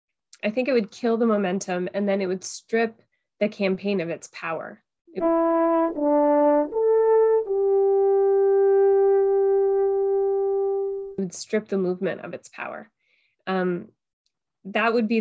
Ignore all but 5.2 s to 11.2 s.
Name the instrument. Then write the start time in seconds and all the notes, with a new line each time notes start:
horn
5.20 E4
5.95 D4
6.72 A4
7.46 G4